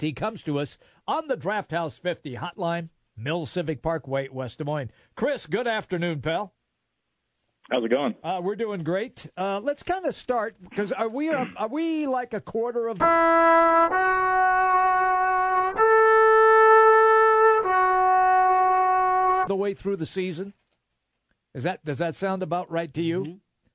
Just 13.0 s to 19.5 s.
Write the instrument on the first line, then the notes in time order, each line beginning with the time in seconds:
trombone
13.00 E4
13.91 F#4
15.77 A4
17.63 F#4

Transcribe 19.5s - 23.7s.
the way through the season? Is that does that sound about right to you?